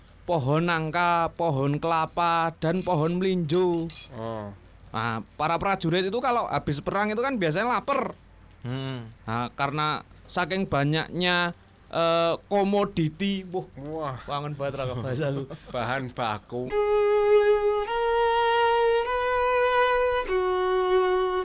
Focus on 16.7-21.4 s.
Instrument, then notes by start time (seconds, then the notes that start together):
violin
16.70 G#4
17.86 A#4
19.05 B4
20.28 F#4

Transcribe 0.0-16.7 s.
pohon nangka, pohon kelapa dan pohon melinjo. Oh. Nah, para prajurit itu kalau habis perang itu kan biasanya lapar. Hmm. Nah, karena saking banyaknya eh, komoditi, wah, Wah, kangen banget raka bahasa lu. bahan baku.